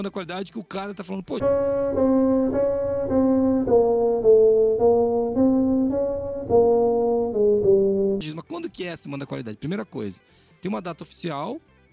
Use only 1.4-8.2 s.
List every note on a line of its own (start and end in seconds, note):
1.40 1.95 C#4
1.95 2.51 C4
2.52 3.09 C#4
3.09 3.65 C4
3.67 4.22 A#3
4.22 4.79 A3
4.79 5.35 A#3
5.35 5.90 C4
5.90 6.46 C#4
6.49 7.33 A#3
7.33 7.61 G#3
7.63 8.20 G3